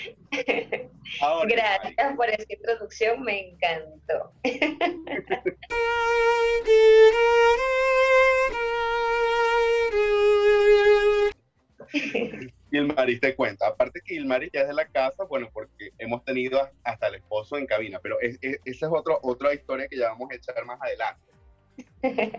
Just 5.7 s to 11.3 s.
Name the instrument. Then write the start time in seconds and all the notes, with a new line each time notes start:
violin
5.70 A#4
6.66 A4
7.11 A#4
7.56 C5
8.52 A#4
9.91 G#4